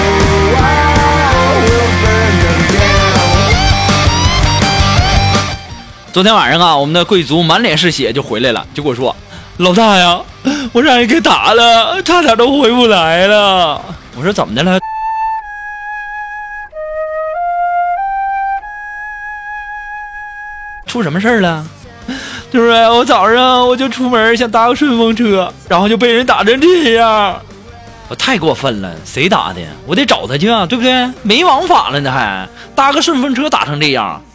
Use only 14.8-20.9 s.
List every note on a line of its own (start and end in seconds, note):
14.80 15.40 A5
15.40 16.68 G#5
16.72 17.34 D#5
17.34 17.96 F5
17.96 18.60 G5
18.60 20.84 G#5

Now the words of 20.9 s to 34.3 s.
出什么事儿了？”就是我早上我就出门想搭个顺风车，然后就被人打成这样，我太过分了！谁打的？我得找他去啊，对不对？没王法了呢，还搭个顺风车打成这样。